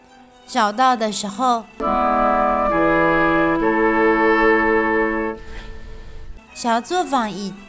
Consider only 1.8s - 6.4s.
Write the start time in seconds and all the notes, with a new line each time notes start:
1.80 G#3 B3 E4 D5
2.69 E3 E4 G#4
3.59 A3 A4 C#5